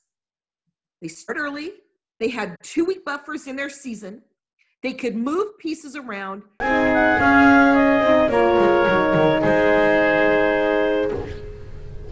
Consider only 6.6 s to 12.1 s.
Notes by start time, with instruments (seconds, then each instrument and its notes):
6.60 double bass C4, horn D#4, oboe G#4, clarinet G#5
6.93 clarinet F#5
7.18 horn C#4, double bass C#4, clarinet F5
7.74 clarinet D#5
8.00 double bass C4, horn D#4
8.28 double bass A#3, horn F4, oboe A#4, clarinet C#5
8.58 double bass G#3
8.87 double bass F#3, horn D#4
9.14 double bass D#3
9.40 double bass G#3, oboe G#4, clarinet C5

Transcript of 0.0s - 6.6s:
they started early. They had two week buffers in their season. They could move pieces around,